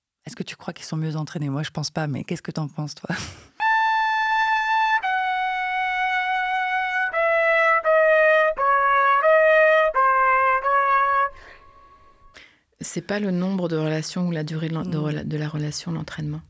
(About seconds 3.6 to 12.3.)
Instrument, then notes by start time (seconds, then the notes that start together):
trumpet
3.60 A5
5.02 F#5
7.12 E5
7.84 D#5
8.57 C#5
9.22 D#5
9.94 C5
10.62 C#5